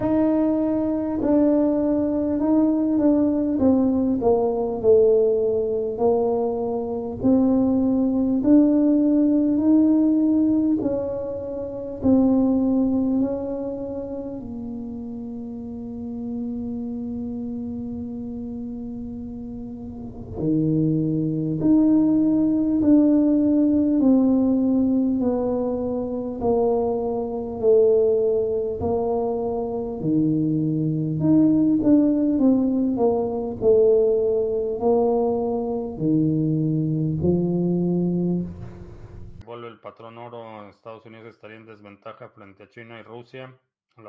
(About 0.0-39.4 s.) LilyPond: \new Staff \with { instrumentName = "tuba" } { \time 4/4 \tempo 4 = 50 dis'4 d'4 dis'8 d'8 c'8 ais8 | a4 ais4 c'4 d'4 | dis'4 cis'4 c'4 cis'4 | ais1~ |
ais4 dis4 dis'4 d'4 | c'4 b4 ais4 a4 | ais4 dis4 dis'8 d'8 c'8 ais8 | a4 ais4 dis4 f4 | }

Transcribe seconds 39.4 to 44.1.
vuelve el patrón oro, Estados Unidos estaría en desventaja frente a China y Rusia. Lo